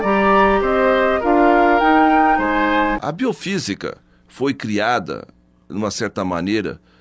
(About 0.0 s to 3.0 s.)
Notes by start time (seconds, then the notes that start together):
0.00 G3 G4 D5 A#5
0.61 C4 C5 D#5
1.20 D4 F4 A#4 F5
1.79 D#4 G5
2.38 G#3 C5 G#5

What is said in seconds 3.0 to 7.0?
A biofísica foi criada, de uma certa maneira,